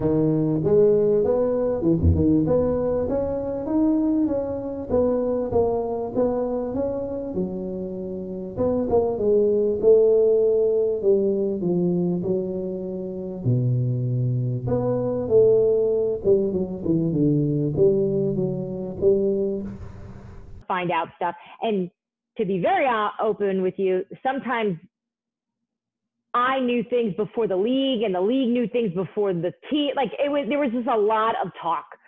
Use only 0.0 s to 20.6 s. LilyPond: \new Staff \with { instrumentName = "tuba" } { \time 4/4 \tempo 4 = 98 dis4 gis4 b4 e16 e,16 dis8 | b4 cis'4 dis'4 cis'4 | b4 ais4 b4 cis'4 | fis2 b8 ais8 gis4 |
a2 g4 f4 | fis2 b,2 | b4 a4. g8 fis8 e8 | d4 g4 fis4 g4 | }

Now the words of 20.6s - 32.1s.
find out stuff. And to be very open with you, sometimes I knew things before the league, and the league knew things before the team. Like it was, there was just a lot of talk.